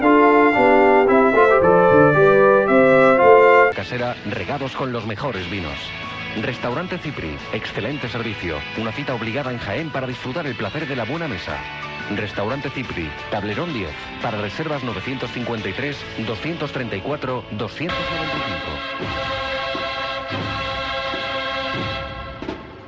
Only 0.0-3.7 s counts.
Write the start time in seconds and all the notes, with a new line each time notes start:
0.00 D4 F4 A4 F5
0.53 B3 D4 G4
1.07 C4 E4 E5
1.33 A3 F4 C5
1.49 G4
1.61 F3 A4 D5
1.90 D3
2.13 G3 G4 B4
2.66 C4 C5 E5
3.16 F4 F5
3.22 A3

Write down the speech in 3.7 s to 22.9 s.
casera, regados con los mejores vinos. Restaurante Cipri, excelente servicio, una cita obligada en Jaén para disfrutar el placer de la buena mesa. Restaurante Cipri, Tablerón 10, para reservas 953 234 295.